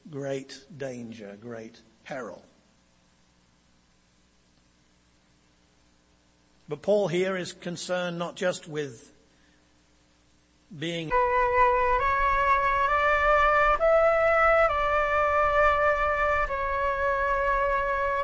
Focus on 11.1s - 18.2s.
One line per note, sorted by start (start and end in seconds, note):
11.10 11.99 B4
11.99 12.87 C#5
12.87 13.77 D5
13.79 14.68 E5
14.68 16.47 D5
16.47 18.24 C#5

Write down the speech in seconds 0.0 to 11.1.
great danger, great peril. But Paul here is concerned not just with being